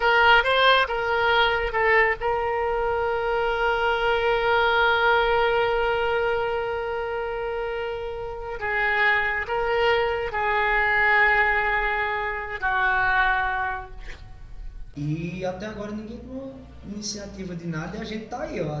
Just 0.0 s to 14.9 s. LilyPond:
\new Staff \with { instrumentName = "oboe" } { \time 4/4 \tempo 4 = 138 ais'4 c''4 ais'2 | a'4 ais'2.~ | ais'1~ | ais'1~ |
ais'2.~ ais'8. gis'16~ | gis'4.~ gis'16 ais'2 gis'16~ | gis'1~ | gis'4 fis'2. | }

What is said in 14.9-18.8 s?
E até agora ninguém tomou iniciativa de nada e a gente tá aí, ó.